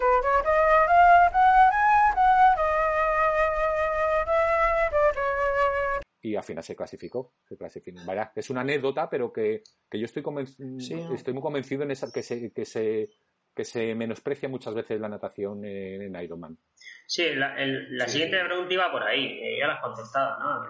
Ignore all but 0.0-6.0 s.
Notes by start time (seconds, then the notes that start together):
0.00 B4
0.21 C#5
0.44 D#5
0.87 F5
1.32 F#5
1.70 G#5
2.14 F#5
2.56 D#5
4.26 E5
4.91 D5
5.15 C#5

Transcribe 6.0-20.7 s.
y al final se clasificó. Se clasificó. Vaya, es una anécdota, pero que, que yo estoy, estoy muy convencido en esa, que se, que se, que se menosprecia muchas veces la natación en, Ironman. Sí, la, la siguiente pregunta iba por ahí, eh, ya la has contestado, ¿no?